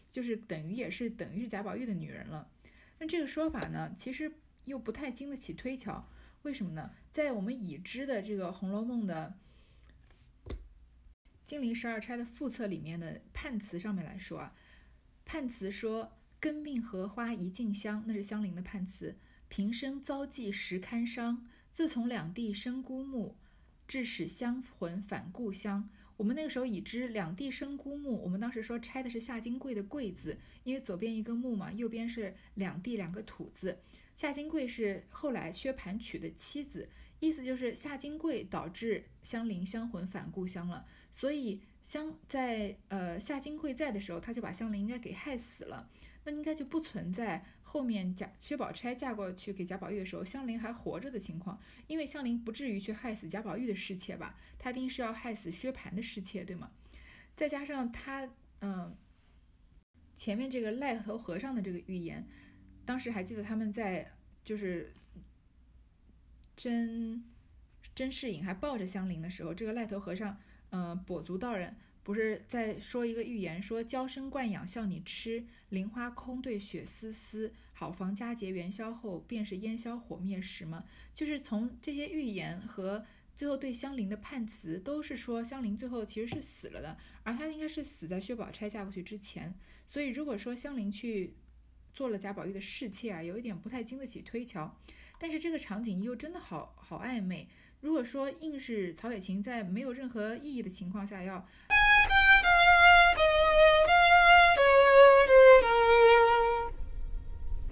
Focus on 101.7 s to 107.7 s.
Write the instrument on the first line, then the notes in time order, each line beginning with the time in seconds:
violin
101.70 G#5
102.09 G5
102.43 F5
103.16 D#5
103.87 F5
104.56 C#5
105.26 C5
105.61 A#4